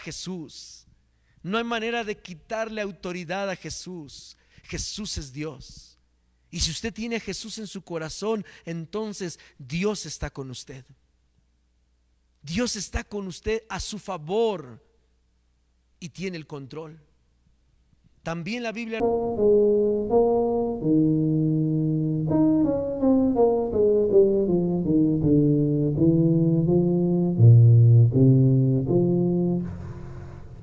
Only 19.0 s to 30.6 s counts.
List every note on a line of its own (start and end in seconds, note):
19.00 19.36 A#3
19.36 20.09 G#3
20.09 20.81 A#3
20.81 22.27 D#3
22.30 22.64 D#4
22.64 23.00 C#4
23.00 23.35 C4
23.35 23.71 A#3
23.72 24.09 G#3
24.11 24.47 G3
24.47 24.84 F3
24.84 25.21 D#3
25.22 25.95 D3
25.97 26.66 E3
26.66 27.37 F3
27.37 28.10 A#2
28.13 28.86 C3
28.88 29.62 F3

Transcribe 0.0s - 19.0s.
Jesús. No hay manera de quitarle autoridad a Jesús. Jesús es Dios. Y si usted tiene a Jesús en su corazón, entonces Dios está con usted. Dios está con usted a su favor y tiene el control. También la Biblia